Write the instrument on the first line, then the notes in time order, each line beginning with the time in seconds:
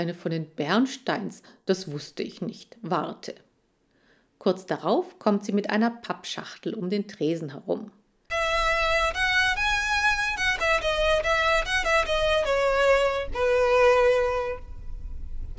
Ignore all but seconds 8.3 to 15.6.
violin
8.30 E5
9.14 F#5
9.56 G#5
10.37 F#5
10.60 E5
10.81 D#5
11.23 E5
11.65 F#5
11.84 E5
12.05 D#5
12.44 C#5
13.33 B4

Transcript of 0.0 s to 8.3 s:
eine von den Bernsteins, das wusste ich nicht. Warte. Kurz darauf kommt sie mit einer Pappschachtel um den Tresen herum.